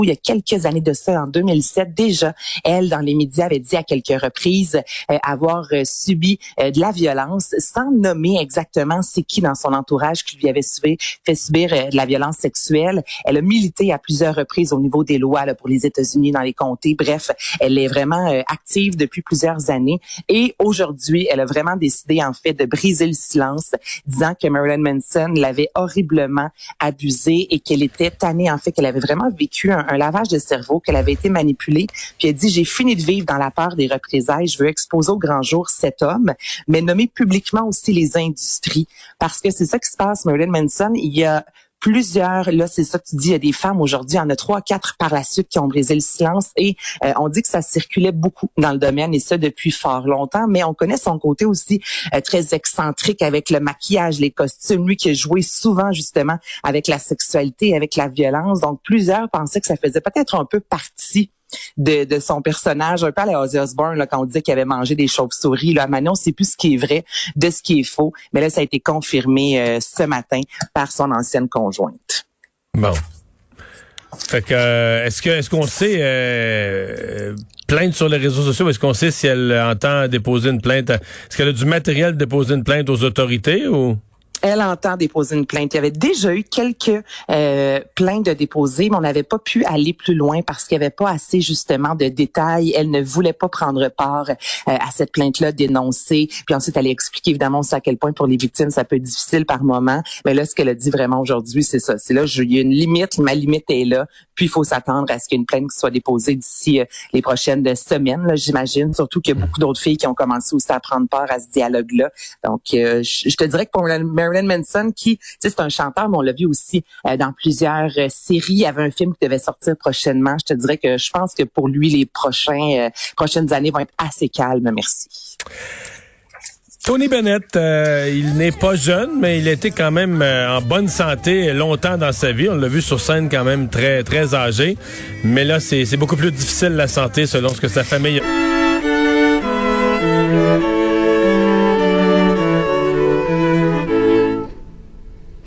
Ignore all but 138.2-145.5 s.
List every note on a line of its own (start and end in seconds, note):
138.20 138.81 C#4
138.20 138.82 E4
138.20 138.79 E5
138.20 138.81 A5
138.81 139.40 D4
138.81 139.41 D4
138.81 139.41 A4
138.81 139.40 F#5
139.40 140.00 G#3
139.40 139.99 B3
139.40 140.00 B4
139.40 140.30 E5
139.99 140.60 E3
139.99 141.75 E4
139.99 140.29 A4
140.31 140.60 G#4
140.31 140.59 D5
140.59 141.21 A3
140.59 143.57 A4
140.59 141.78 C#5
141.22 141.78 G3
141.75 142.37 F#3
141.75 142.34 D4
141.75 142.35 D5
142.35 142.66 E3
142.35 142.65 E4
142.35 142.94 C#5
142.66 143.25 D3
142.66 143.25 F#4
142.97 143.87 B4
143.26 143.86 E3
143.26 143.71 E4
143.57 143.84 G#4
143.72 143.86 D4
143.84 144.45 A2
143.84 144.46 C#4
143.84 144.44 E4
143.84 144.46 A4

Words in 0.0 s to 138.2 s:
il y a quelques années de ça, en 2007, déjà, elle, dans les médias, avait dit à quelques reprises prise euh, avoir euh, subi euh, de la violence sans nommer exactement c'est qui dans son entourage qui lui avait fait subir de la violence sexuelle. Elle a milité à plusieurs reprises au niveau des lois là, pour les États-Unis dans les comtés. Bref, elle est vraiment active depuis plusieurs années et aujourd'hui, elle a vraiment décidé en fait de briser le silence, disant que Marilyn Manson l'avait horriblement abusée et qu'elle était tannée en fait, qu'elle avait vraiment vécu un, un lavage de cerveau, qu'elle avait été manipulée. Puis elle dit j'ai fini de vivre dans la peur des reprises je veux exposer au grand jour cet homme, mais nommer publiquement aussi les industries. Parce que c'est ça qui se passe, Marilyn Manson. Il y a plusieurs, là c'est ça que tu dis, il y a des femmes aujourd'hui, il y en a trois, quatre par la suite qui ont brisé le silence et euh, on dit que ça circulait beaucoup dans le domaine et ça depuis fort longtemps, mais on connaît son côté aussi euh, très excentrique avec le maquillage, les costumes, lui qui a joué souvent justement avec la sexualité, avec la violence, donc plusieurs pensaient que ça faisait peut-être un peu partie de, son personnage, un peu à Ozzy Osbourne, là, quand on disait qu'il avait mangé des chauves-souris. Là, maintenant, on sait plus ce qui est vrai de ce qui est faux. Mais là, ça a été confirmé euh, ce matin par son ancienne conjointe. Bon. Fait que euh, est-ce que est-ce qu'on sait euh, plainte sur les réseaux sociaux, est-ce qu'on sait si elle entend déposer une plainte? Est-ce qu'elle a du matériel de déposer une plainte aux autorités ou? Elle entend déposer une plainte. Il y avait déjà eu quelques euh, plaintes de déposer, mais on n'avait pas pu aller plus loin parce qu'il n'y avait pas assez justement de détails. Elle ne voulait pas prendre part euh, à cette plainte-là, dénoncer. Puis ensuite, elle a expliqué évidemment aussi à quel point pour les victimes, ça peut être difficile par moment. Mais là, ce qu'elle a dit vraiment aujourd'hui, c'est ça. C'est là, il y a une limite, ma limite est là. Puis il faut s'attendre à ce qu'il plainte soit déposée d'ici euh, les prochaines semaines, j'imagine. Surtout qu'il y a beaucoup d'autres filles qui ont commencé aussi à prendre part à ce dialogue-là. Donc, euh, je, te dirais que pour Marilyn Manson, qui, c'est un chanteur, mais on l'a vu aussi euh, dans plusieurs séries. Il y avait un film qui devait sortir prochainement. Je te dirais que je pense que pour lui, les prochains prochaines années vont être assez calmes. Merci. Tony Bennett, euh, il n'est pas jeune, mais il était quand même euh, en bonne santé longtemps dans sa vie. On l'a vu sur scène quand même très très âgé. Mais là, c'est beaucoup plus difficile la santé selon ce que sa famille